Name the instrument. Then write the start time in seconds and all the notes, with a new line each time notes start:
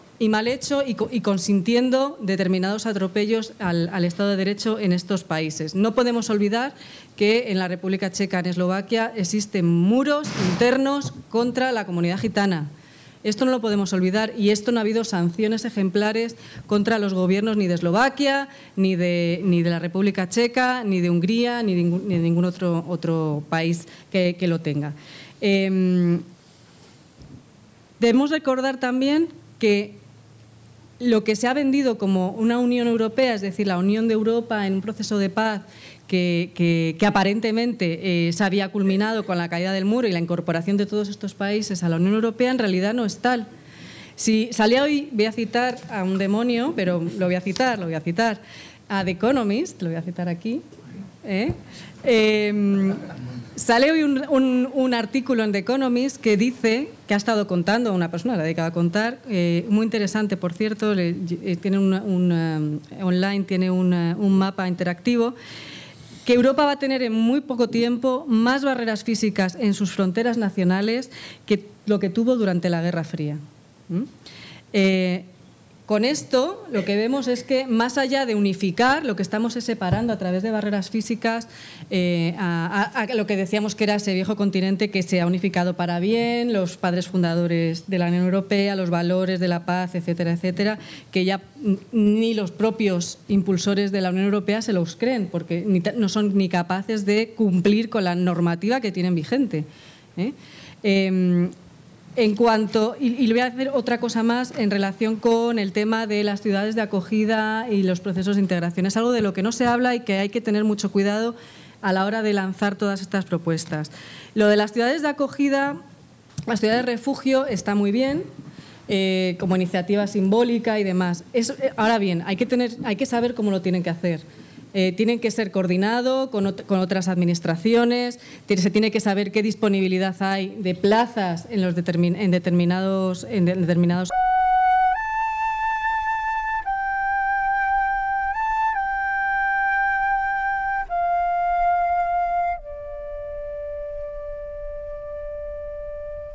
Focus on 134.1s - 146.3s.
flute
134.10 F#5
134.93 A5
136.64 G5
138.33 A5
138.74 G5
140.89 F5
142.57 D5